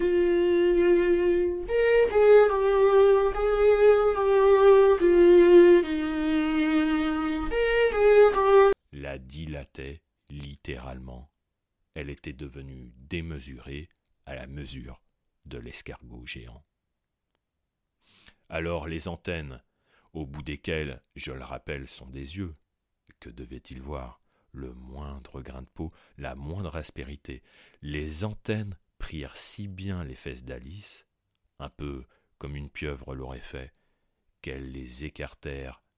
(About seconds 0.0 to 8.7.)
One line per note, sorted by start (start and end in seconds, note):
0.00 1.64 F4
1.68 2.10 A#4
2.10 2.49 G#4
2.49 3.33 G4
3.34 4.15 G#4
4.15 4.98 G4
5.00 5.83 F4
5.83 7.50 D#4
7.50 7.92 A#4
7.92 8.33 G#4
8.33 8.73 G4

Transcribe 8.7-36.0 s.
la dilatait littéralement. Elle était devenue démesurée à la mesure de l'escargot géant. Alors les antennes, au bout desquelles, je le rappelle, sont des yeux, que devait-il voir? Le moindre grain de peau, la moindre aspérité. Les antennes prirent si bien les fesses d'Alice, un peu comme une pieuvre l'aurait fait, qu'elles les écartèrent